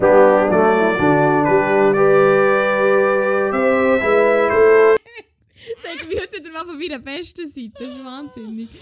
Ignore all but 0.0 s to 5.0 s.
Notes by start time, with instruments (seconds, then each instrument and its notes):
0.00 tuba G3, trombone B3, horn D4, trumpet G4
0.49 tuba F#3, trombone A3, trumpet D5
0.76 horn E4
0.95 tuba D3, trombone D4, horn F#4
1.44 tuba G3, horn G4, trumpet B4
1.93 trombone G4, horn B4, trumpet D5
3.52 tuba C4, horn C5, trumpet E5
4.00 tuba G#3, trombone E4, horn B4
4.49 tuba A3, horn A4, trumpet C5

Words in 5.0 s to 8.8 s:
Sag mir heute mal von meiner besten Seite. Das ist wahnsinnig.